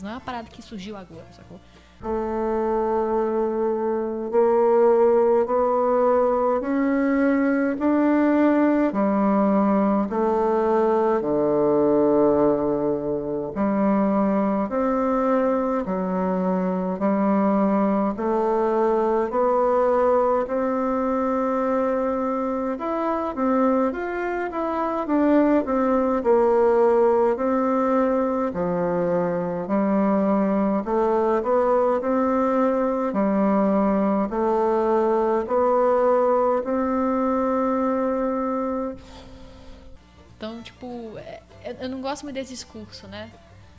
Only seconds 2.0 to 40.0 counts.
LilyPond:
\new Staff \with { instrumentName = "bassoon" } { \time 4/4 \tempo 4 = 52 a2 ais4 b4 | cis'4 d'4 g4 a4 | d2 g4 c'4 | fis4 g4 a4 b4 |
c'2 e'8 c'8 f'8 e'8 | d'8 c'8 ais4 c'4 f4 | g4 a8 b8 c'4 g4 | a4 b4 c'2 | }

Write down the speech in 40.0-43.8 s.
Então, tipo, é, eu, eu não gosto muito desse discurso, né?